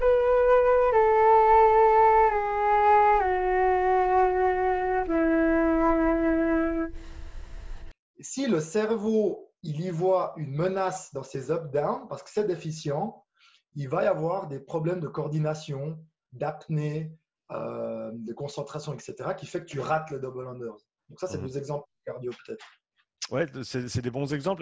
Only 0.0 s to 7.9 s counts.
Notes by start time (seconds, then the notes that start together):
0.00 B4
0.92 A4
2.30 G#4
3.19 F#4
5.07 E4